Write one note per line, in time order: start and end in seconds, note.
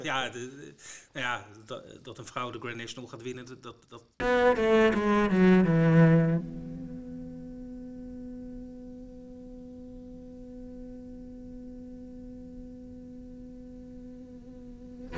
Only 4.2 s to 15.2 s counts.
4.20 4.56 B3
4.56 4.93 A3
4.94 5.29 G#3
5.29 5.64 F#3
5.64 6.37 E3
6.37 15.15 B3